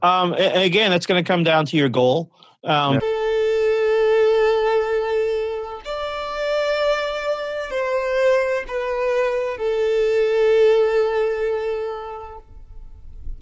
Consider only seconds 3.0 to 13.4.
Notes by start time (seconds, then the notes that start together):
3.00 A4
5.84 D5
7.70 C5
8.67 B4
9.57 A4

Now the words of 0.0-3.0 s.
Um, again, it's going to come down to your goal. Um, yeah.